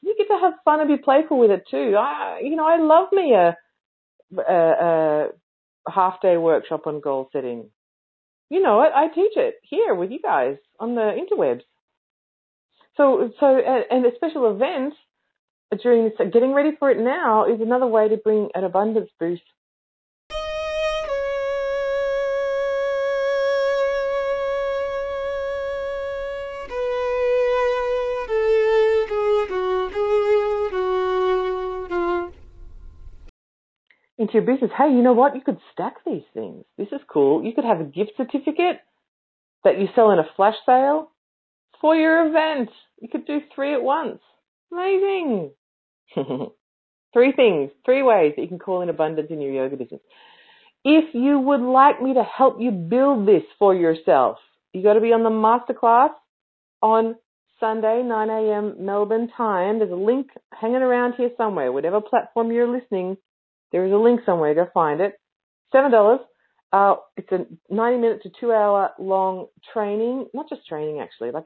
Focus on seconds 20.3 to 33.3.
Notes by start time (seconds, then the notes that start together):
20.30 D#5
21.07 C#5
26.69 B4
28.27 A4
29.09 G#4
29.49 F#4
29.93 G#4
30.71 F#4
31.89 F4